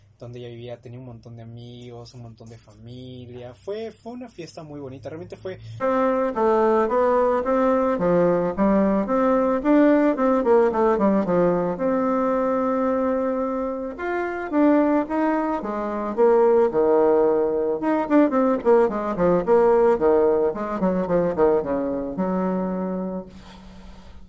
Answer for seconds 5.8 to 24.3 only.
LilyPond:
\new Staff \with { instrumentName = "bassoon" } { \time 4/4 \tempo 4 = 110 c'4 a4 b4 c'4 | f4 g4 c'4 d'4 | c'8 ais8 a8 g8 f4 c'4~ | c'2. f'4 |
d'4 dis'4 gis4 ais4 | dis2 dis'8 d'8 c'8 ais8 | gis8 f8 ais4 dis4 gis8 fis8 | f8 dis8 cis4 fis2 | }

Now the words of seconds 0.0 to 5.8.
donde ella vivía, tenía un montón de amigos, un montón de familia. Fue, fue una fiesta muy bonita. Realmente fue,